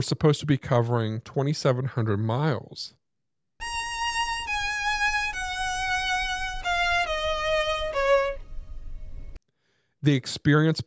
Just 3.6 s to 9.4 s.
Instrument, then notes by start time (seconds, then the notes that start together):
violin
3.60 A#5
4.47 G#5
5.32 F#5
6.64 F5
7.06 D#5
7.93 C#5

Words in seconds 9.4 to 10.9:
The experienced